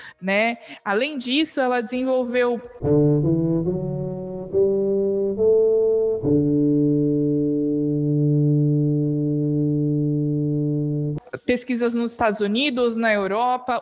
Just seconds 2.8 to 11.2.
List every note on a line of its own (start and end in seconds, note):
2.83 3.23 D3
3.23 3.65 E3
3.65 4.50 F#3
4.52 5.36 G3
5.36 6.22 A3
6.23 11.16 D3